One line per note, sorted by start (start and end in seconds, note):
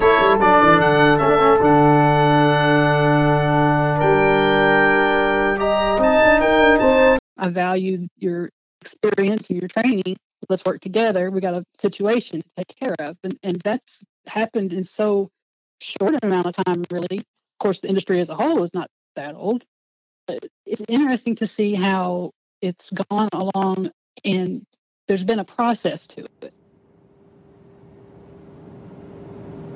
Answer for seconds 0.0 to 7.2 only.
0.00 0.19 A3
0.00 0.39 E4
0.00 3.97 A4
0.00 0.36 C#5
0.19 0.39 G3
0.39 0.59 F#3
0.39 1.19 D4
0.39 0.80 D5
0.62 0.79 E3
0.79 1.19 D3
0.79 1.18 F#5
1.18 1.61 A3
1.18 1.28 C#4
1.18 1.58 E5
1.28 1.38 D4
1.39 1.59 C#4
1.61 4.01 D3
1.61 5.57 D4
1.61 3.99 F#5
3.97 5.98 G3
3.97 5.57 A#4
3.97 5.59 G5
5.57 5.97 G4
5.57 6.40 D#5
5.57 5.99 A#5
5.98 6.18 C4
5.98 7.18 D#4
5.98 6.41 A5
6.24 6.39 D4
6.39 6.59 D#4
6.39 6.80 A#4
6.39 6.78 G5
6.59 6.79 D4
6.78 7.19 C4
6.78 7.19 C5
6.78 7.18 A5